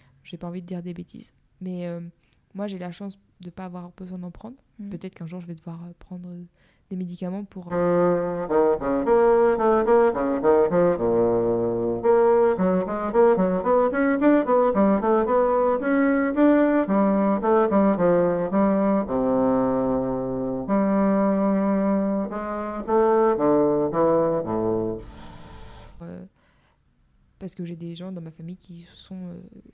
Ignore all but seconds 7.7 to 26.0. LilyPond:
\new Staff \with { instrumentName = "bassoon" } { \time 4/4 \tempo 4 = 111 f4. dis8 cis8 ais4 a8 | ais8 cis8 dis8 f8 ais,2 | ais4 fis8 gis8 ais8 fis8 b8 cis'8 | d'8 b8 g8 a8 b4 cis'4 |
d'4 g4 a8 g8 f4 | g4 c2. | g2. gis4 | a4 d4 e4 a,4 | }